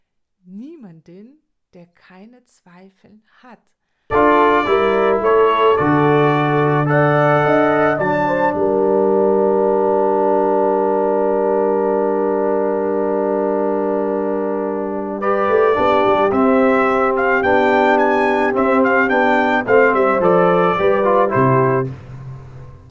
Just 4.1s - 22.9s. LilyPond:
<<
  \new Staff \with { instrumentName = "trumpet" } { \time 4/4 \tempo 4 = 108 d''2 cis''4 d''4~ | d''4 fis''2 a''4 | g''1~ | g''1~ |
g''1 | d''2 e''4. f''8 | g''4 gis''4 e''8 f''8 g''4 | f''8 e''8 d''2 c''4 | }
  \new Staff \with { instrumentName = "horn" } { \time 4/4 a'4 ais'4 a'2~ | a'4 d''4 dis''4 d''8 c''8 | ais'1~ | ais'1~ |
ais'1 | b'4 g'2.~ | g'1 | c''2 b'4 g'4 | }
  \new Staff \with { instrumentName = "trombone" } { \time 4/4 f'4 e'2 fis'4~ | fis'4 a'2 d'4~ | d'1~ | d'1~ |
d'1 | g'4 d'4 c'2 | d'2 c'4 d'4 | c'4 a'4 g'8 f'8 e'4 | }
  \new Staff \with { instrumentName = "tuba" } { \time 4/4 d'4 g4 a4 d4~ | d2 d'4 fis4 | g1~ | g1~ |
g1~ | g8 a8 b8 g8 c'2 | b2 c'4 b4 | a8 g8 f4 g4 c4 | }
>>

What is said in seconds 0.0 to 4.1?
niemanden, der keine Zweifel hat.